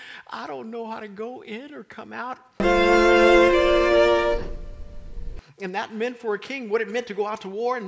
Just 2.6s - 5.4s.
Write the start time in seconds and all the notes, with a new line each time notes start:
2.60 A3 F4 C5 F5
3.51 A#3 D5
3.94 A#4